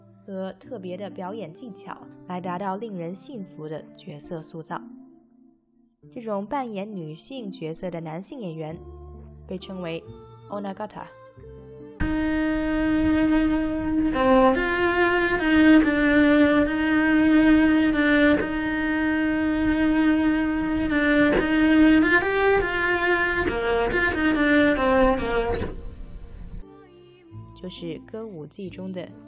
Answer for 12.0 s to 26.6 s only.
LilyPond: \new Staff \with { instrumentName = "cello" } { \time 4/4 \tempo 4 = 141 dis'1~ | dis'4 c'4 f'2 | dis'4 d'2 dis'4~ | dis'2 d'4 dis'4~ |
dis'1~ | dis'4 d'4 dis'4. f'8 | g'4 f'2 ais4 | f'8 dis'8 d'4 c'4 ais4 | }